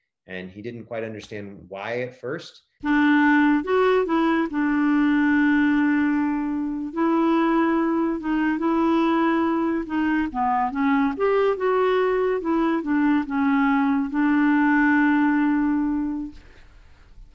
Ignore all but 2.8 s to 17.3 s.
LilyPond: \new Staff \with { instrumentName = "clarinet" } { \time 4/4 \tempo 4 = 142 d'2 fis'4 e'4 | d'1~ | d'4.~ d'16 e'2~ e'16~ | e'8. dis'4 e'2~ e'16~ |
e'8. dis'4 b4 cis'4 g'16~ | g'8. fis'2 e'4 d'16~ | d'8. cis'2 d'4~ d'16~ | d'1 | }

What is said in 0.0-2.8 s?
And he didn't quite understand why at first.